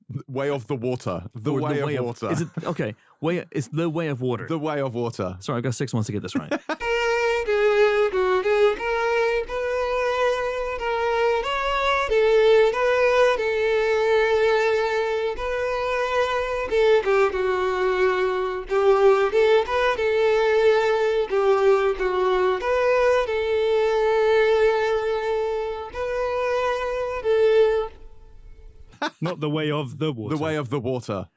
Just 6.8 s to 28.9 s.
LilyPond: \new Staff \with { instrumentName = "violin" } { \time 4/4 \tempo 4 = 91 ais'4 gis'4 fis'8 gis'8 ais'4 | b'2 ais'4 cis''4 | a'4 b'4 a'2~ | a'4 b'2 a'8 g'8 |
fis'2 g'4 a'8 b'8 | a'2 g'4 fis'4 | b'4 a'2.~ | a'4 b'2 a'4 | }